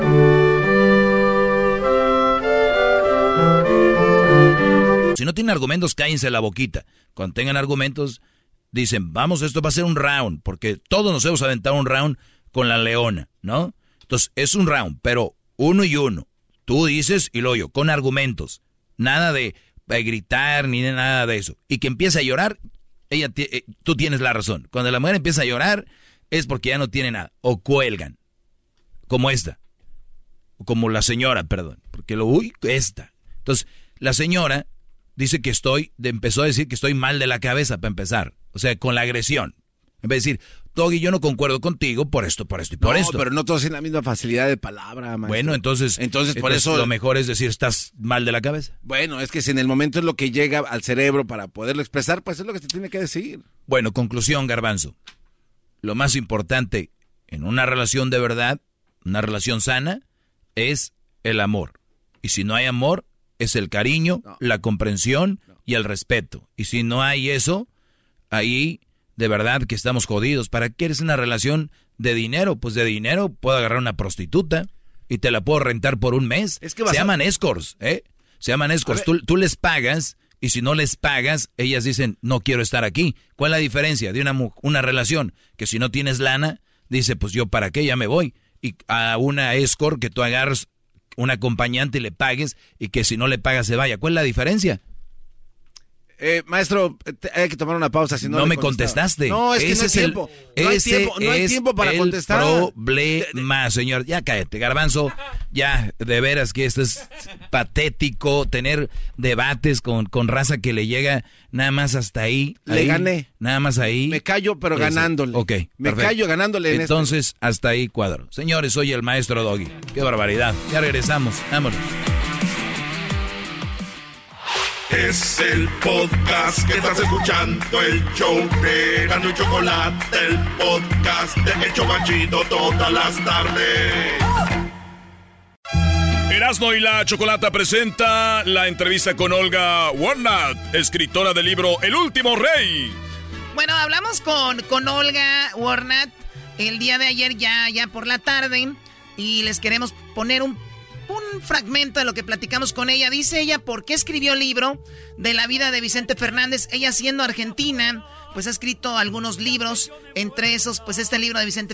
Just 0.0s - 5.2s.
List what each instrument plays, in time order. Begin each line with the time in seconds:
0.00 double bass D3, viola F#4, horn A4, oboe D5
0.60 double bass G3, viola G4, horn B4
1.79 double bass C4, horn C5, oboe E5
2.41 viola A4, horn D5, oboe F5
2.73 double bass B3, viola G4
3.03 double bass C4, oboe E5
3.35 double bass E3, horn C5
3.63 double bass A3, viola F4, oboe D5
3.95 double bass F3, viola A4
4.25 double bass D3, viola F4
4.55 double bass G3, viola D4, horn B4
4.85 viola G4
5.02 viola F4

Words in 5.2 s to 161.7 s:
Si no tienen argumentos, cállense la boquita. Cuando tengan argumentos, dicen, vamos, esto va a ser un round, porque todos nos hemos aventado un round con la leona, ¿no? Entonces, es un round, pero uno y uno. Tú dices y lo yo, con argumentos. Nada de, de gritar ni de nada de eso. Y que empiece a llorar, ella eh, tú tienes la razón. Cuando la mujer empieza a llorar, es porque ya no tiene nada. O cuelgan. Como esta. O como la señora, perdón. Porque lo, uy, esta. Entonces, la señora dice que estoy, empezó a decir que estoy mal de la cabeza para empezar. O sea, con la agresión. En vez de decir, Doggy, yo no concuerdo contigo por esto, por esto y por no, esto. pero no todos tienen la misma facilidad de palabra, maestro. Bueno, entonces, Entonces, por eso. lo mejor es decir, estás mal de la cabeza. Bueno, es que si en el momento es lo que llega al cerebro para poderlo expresar, pues es lo que se tiene que decir. Bueno, conclusión, garbanzo. Lo más importante en una relación de verdad, una relación sana, es el amor. Y si no hay amor, es el cariño, la comprensión y el respeto. Y si no hay eso, ahí de verdad que estamos jodidos. ¿Para qué eres una relación de dinero? Pues de dinero puedo agarrar una prostituta y te la puedo rentar por un mes. Es que Se a- llaman escorts, ¿eh? Se llaman escorts. Tú, tú les pagas y si no les pagas, ellas dicen, no quiero estar aquí. ¿Cuál es la diferencia de una, una relación? Que si no tienes lana, dice, pues yo para qué, ya me voy. Y a una escort que tú agarres un acompañante y le pagues y que si no le pagas se vaya. ¿Cuál es la diferencia? Eh, maestro, hay que tomar una pausa. Si no, no me contestaste. No, es que Ese no hay es el- tiempo. no hay tiempo, no hay tiempo para el contestar. problema, señor. Ya cállate, garbanzo. Ya, de veras que esto es patético, tener debates con, con raza que le llega nada más hasta ahí. Le ahí, gané. Nada más ahí. Me callo, pero Ese. ganándole. Ok. Me perfecto. callo ganándole en este. Entonces, hasta ahí cuadro. Señores, soy el maestro Doggy. Qué barbaridad. Ya regresamos. Vámonos. Es el podcast que estás escuchando, el show de Gano y Chocolate, el podcast de El Chobachito todas las tardes. Erasmo y la Chocolata presenta la entrevista con Olga Warnat, escritora del libro El último rey. Bueno, hablamos con, con Olga Warnat el día de ayer ya, ya por la tarde y les queremos poner un, un fragmento de lo que platicamos con ella. Dice ella por qué escribió el libro de la vida de Vicente Fernández. Ella siendo argentina, pues ha escrito algunos libros, entre esos pues este libro de Vicente